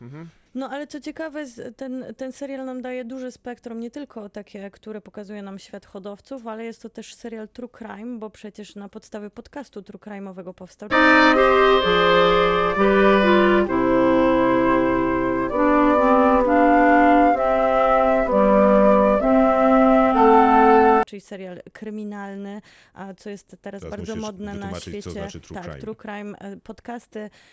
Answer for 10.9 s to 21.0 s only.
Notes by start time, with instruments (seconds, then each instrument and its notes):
10.90 bassoon C4, clarinet D#4, oboe D5, flute D#5
11.35 clarinet G4, oboe C5
11.80 bassoon F3, clarinet G#4, flute D5
12.76 bassoon G3, clarinet G4, oboe B4
13.22 clarinet F4
13.63 bassoon C3, clarinet E4, oboe G4, flute C5
15.49 bassoon B3, clarinet D4, flute D5
15.97 clarinet C4
16.44 clarinet D4, flute F5
17.33 bassoon C4, clarinet C4, flute E5
18.25 clarinet G3, bassoon B3, flute D5
19.20 clarinet C4, bassoon C4, flute E5
20.13 bassoon A3, oboe A4, flute F#5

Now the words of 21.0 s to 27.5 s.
czyli serial kryminalny, a co jest teraz, Teraz bardzo modne na świecie. co znaczy true tak, crime. True Crime, e, podcasty